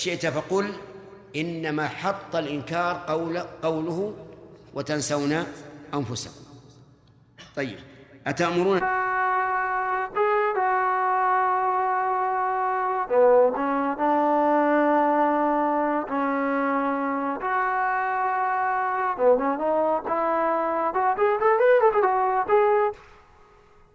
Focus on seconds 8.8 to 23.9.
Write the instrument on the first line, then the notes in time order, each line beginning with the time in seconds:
trombone
8.80 F#4
10.15 G#4
10.55 F#4
13.08 B3
13.56 C#4
13.97 D4
16.08 C#4
17.40 F#4
19.17 B3
19.37 C#4
19.58 D#4
20.07 E4
20.94 F#4
21.17 G#4
21.40 A4
21.59 B4
21.80 A4
21.93 G#4
22.02 F#4
22.48 G#4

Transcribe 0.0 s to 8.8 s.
شئت فقل إنما حط الإنكار قول قوله وتنسون أنفسكم. طيب أتأمرون